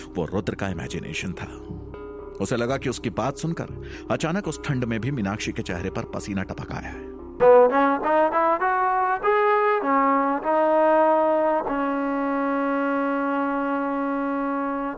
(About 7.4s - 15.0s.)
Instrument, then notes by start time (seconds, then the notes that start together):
trombone
7.40 B3
7.69 C#4
8.04 D#4
8.32 E4
8.60 F#4
9.23 G#4
9.82 C#4
10.42 D#4
11.67 C#4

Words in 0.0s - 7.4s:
वो रुद्र का इमेजिनेशन था। उसे लगा कि उसकी बात सुनकर अचानक उस ठंड में भी मीनाक्षी के चेहरे पर पसीना टपक आया है